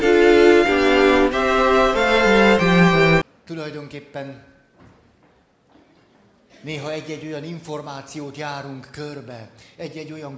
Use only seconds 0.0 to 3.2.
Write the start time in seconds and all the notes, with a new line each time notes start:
0.00 D4 F4 A4 F5
0.65 B3 D4 G4
1.31 C4 G4 C5 E5
1.94 A3 A4 F5
2.24 G3
2.58 F3 G4 G5
2.92 E3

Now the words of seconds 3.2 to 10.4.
tulajdonképpen néha egy-egy olyan információt járunk körbe, egy-egy olyan